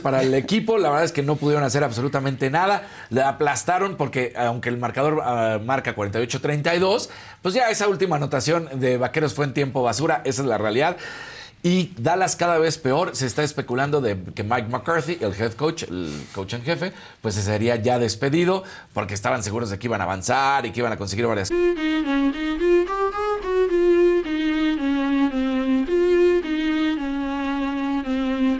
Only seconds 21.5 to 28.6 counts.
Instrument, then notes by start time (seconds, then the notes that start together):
viola
21.50 F4
21.76 D#4
22.04 C#4
22.33 D#4
22.59 F4
22.87 G4
23.12 G#4
23.43 F#4
23.68 F4
24.24 D#4
24.77 C#4
25.30 C4
25.87 F4
26.43 D#4
26.97 C#4
28.03 C4